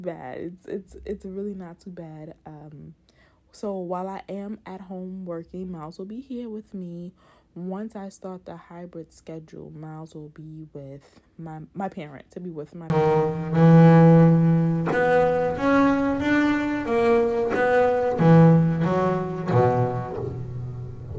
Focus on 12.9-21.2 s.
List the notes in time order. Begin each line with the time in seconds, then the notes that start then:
12.90 D#3
13.56 E3
14.92 B3
15.57 C#4
16.19 D4
16.85 A#3
17.54 B3
18.19 E3
18.84 F#3
19.51 B2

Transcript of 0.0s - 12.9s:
bad. It's it's it's really not too bad. Um so while i am at home working miles will be here with me. Once i start the hybrid schedule miles will be with my my parents to be with my